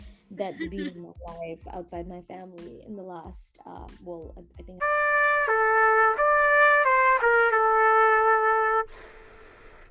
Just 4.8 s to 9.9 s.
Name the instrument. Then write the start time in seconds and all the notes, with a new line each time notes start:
trumpet
4.80 D5
5.48 A4
6.17 D5
6.84 C5
7.21 A#4
7.51 A4